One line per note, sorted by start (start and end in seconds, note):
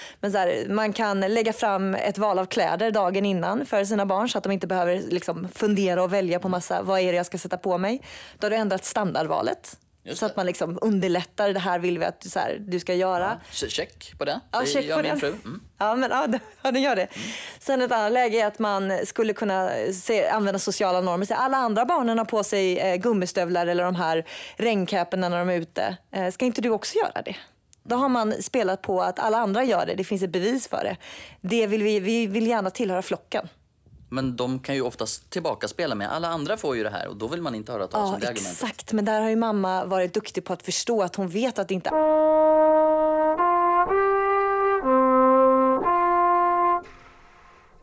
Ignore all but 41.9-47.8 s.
41.90 43.37 D#4
43.37 43.86 F4
43.88 44.82 G4
44.82 45.80 C4
45.84 46.82 F4